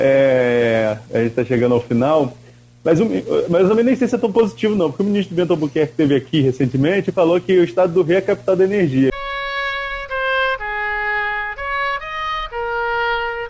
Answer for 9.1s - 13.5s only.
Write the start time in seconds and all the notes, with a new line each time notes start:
9.11 C#5
10.09 C5
10.59 G#4
11.56 C#5
12.00 D#5
12.51 A#4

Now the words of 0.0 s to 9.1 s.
É, a gente está chegando ao final. Mas, mas também nem sei se é tão positivo, não, porque o ministro Bento Albuquerque esteve aqui recentemente e falou que o estado do Rio é a capital da energia.